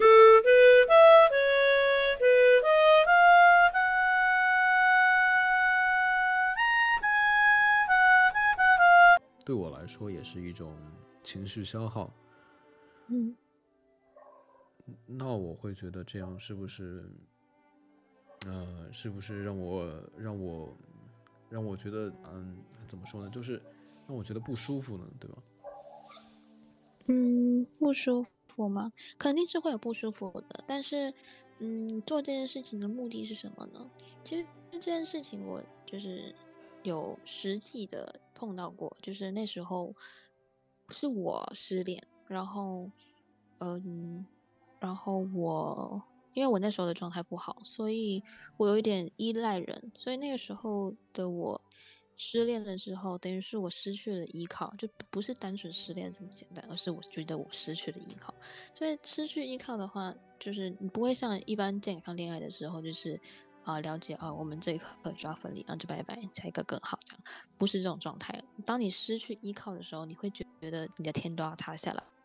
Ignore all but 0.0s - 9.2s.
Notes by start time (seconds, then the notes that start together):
0.00 A4
0.43 B4
0.88 E5
1.30 C#5
2.20 B4
2.62 D#5
3.05 F5
3.72 F#5
6.56 A#5
7.01 G#5
7.87 F#5
8.33 G#5
8.57 F#5
8.78 F5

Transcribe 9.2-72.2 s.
对我来说也是一种情绪消耗。嗯，那我会觉得这样是不是？呃，是不是让我让我让我觉得，嗯，怎么说呢？就是让我觉得不舒服呢，对吧？嗯，不舒服吗？肯定是会有不舒服的。但是，嗯，做这件事情的目的是什么呢？其实这件事情我就是有实际的碰到过，就是那时候是我失恋，然后，嗯，然后我。因为我那时候的状态不好，所以我有一点依赖人，所以那个时候的我失恋了之后，等于是我失去了依靠，就不是单纯失恋这么简单，而是我觉得我失去了依靠。所以失去依靠的话，就是你不会像一般健康恋爱的时候，就是啊了解啊，我们这一刻就要分离，然后就拜拜，下一个更好，这样不是这种状态。当你失去依靠的时候，你会觉得你的天都要塌下来